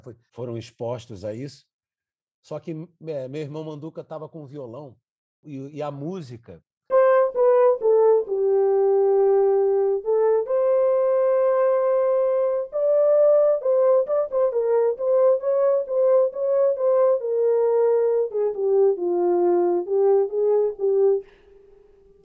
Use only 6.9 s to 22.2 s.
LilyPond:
\new Staff \with { instrumentName = "horn" } { \time 4/4 \tempo 4 = 134 c''4 b'4 a'4 g'4~ | g'2. a'4 | c''1~ | c''4 d''2 c''4 |
d''8 c''8 ais'4 c''4 cis''4 | c''4 cis''4 c''4 ais'4~ | ais'4. gis'8 g'4 f'4~ | f'4 g'4 gis'4 g'4 | }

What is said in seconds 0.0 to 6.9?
Foi, foram expostos a isso. Só que é, meu irmão Manduca estava com violão e, e, a música